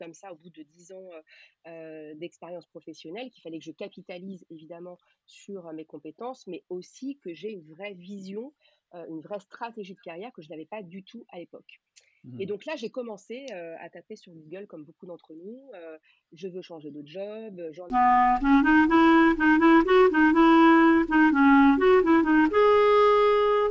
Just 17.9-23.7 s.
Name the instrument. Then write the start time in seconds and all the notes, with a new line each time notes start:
clarinet
17.90 B3
18.41 C#4
18.62 D#4
18.87 E4
19.36 D#4
19.58 E4
19.85 F#4
20.10 D#4
20.32 E4
21.08 D#4
21.31 C#4
21.78 F#4
22.03 E4
22.22 D#4
22.50 G#4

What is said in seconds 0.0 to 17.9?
comme ça au bout de dix ans d'expérience professionnelle, qu'il fallait que je capitalise évidemment sur mes compétences, mais aussi que j'ai une vraie vision, une vraie stratégie de carrière que je n'avais pas du tout à l'époque. Et mmh. donc là, j'ai commencé euh, à taper sur Google comme beaucoup d'entre nous. Euh, je veux changer de job, j'en